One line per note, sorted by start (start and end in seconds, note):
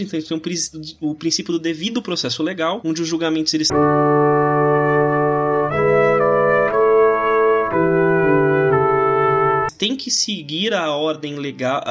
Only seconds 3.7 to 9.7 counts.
3.70 5.70 D3
3.70 5.71 F#4
3.70 5.71 A4
3.70 5.70 D5
5.70 6.70 G#3
5.70 9.69 E4
5.70 6.72 B4
5.70 6.19 E5
6.19 6.69 D5
6.70 7.70 A3
6.70 7.71 A4
6.70 7.71 C#5
7.71 8.21 E3
7.71 9.69 G4
7.71 8.71 B4
8.21 8.67 D3
8.67 9.67 C#3
8.67 9.69 A4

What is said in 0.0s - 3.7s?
Então, a gente tem o, o princípio do devido processo legal, onde os julgamentos eles